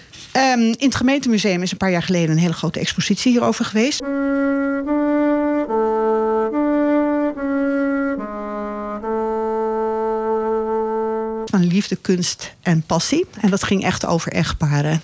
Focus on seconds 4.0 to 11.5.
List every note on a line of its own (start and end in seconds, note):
4.00 4.83 C#4
4.85 5.67 D4
5.67 6.50 A3
6.50 7.33 D4
7.35 8.17 C#4
8.17 9.00 G#3
9.01 11.47 A3